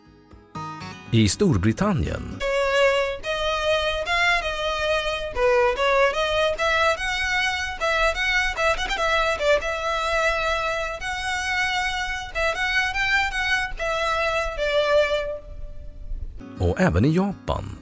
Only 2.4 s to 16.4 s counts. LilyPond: \new Staff \with { instrumentName = "violin" } { \time 4/4 \tempo 4 = 148 cis''2 dis''2 | f''4 dis''2~ dis''16 b'8.~ | b'16 cis''4 dis''4 e''4 fis''8.~ | fis''4~ fis''16 e''4 fis''4 e''8 fis''16 |
g''16 e''4 d''8 e''2~ e''16~ | e''4~ e''16 fis''2~ fis''8.~ | fis''8 e''8 fis''4 g''4 fis''4 | e''2 d''2 | }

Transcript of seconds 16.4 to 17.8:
och även i Japan